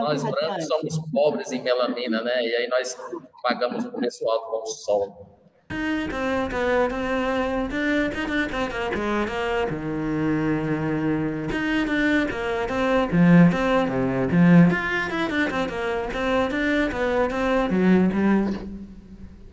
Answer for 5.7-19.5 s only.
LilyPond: \new Staff \with { instrumentName = "cello" } { \time 4/4 \tempo 4 = 150 dis'4 c'4 b4 c'4~ | c'4 d'4 dis'8 d'8 c'8 ais8 | gis4 ais4 dis2~ | dis2~ dis8 dis'4 d'8~ |
d'8 ais4 c'4 f4 c'8~ | c'8 c4 f4 f'4 e'8 | d'8 c'8 ais4 c'4 d'4 | b4 c'4 fis4 g4 | }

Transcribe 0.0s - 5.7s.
Nós brancos somos pobres em melanina, né? E aí nós pagamos um preço alto com o sol.